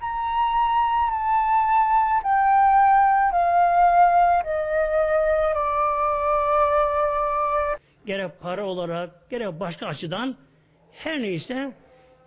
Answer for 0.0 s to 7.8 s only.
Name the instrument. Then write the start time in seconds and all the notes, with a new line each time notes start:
flute
0.00 A#5
1.10 A5
2.22 G5
3.31 F5
4.43 D#5
5.54 D5